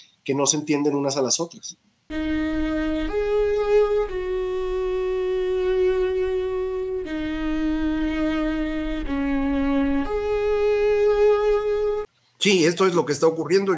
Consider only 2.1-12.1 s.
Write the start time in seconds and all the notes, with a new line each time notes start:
2.10 D#4
3.08 G#4
4.09 F#4
7.05 D#4
9.06 C#4
10.05 G#4